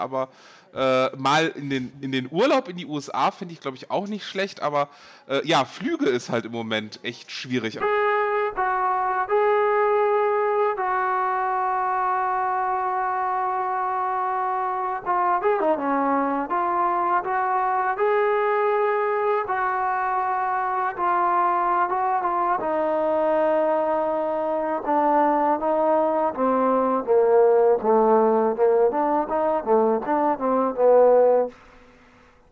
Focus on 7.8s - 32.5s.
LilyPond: \new Staff \with { instrumentName = "trombone" } { \time 4/4 \tempo 4 = 81 gis'4 fis'4 gis'2 | fis'1~ | fis'4.~ fis'16 f'8 gis'16 dis'16 cis'4 f'16~ | f'8. fis'4 gis'2 fis'16~ |
fis'4.~ fis'16 f'4~ f'16 fis'8 f'8 | dis'2. d'4 | dis'4 c'4 ais4 a4 | ais8 d'8 dis'8 a8 d'8 c'8 b4 | }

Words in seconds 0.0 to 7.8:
aber äh, mal in den, in den Urlaub in die USA finde ich, glaube ich, auch nicht schlecht, aber äh, ja, Flüge ist halt im Moment echt schwierig.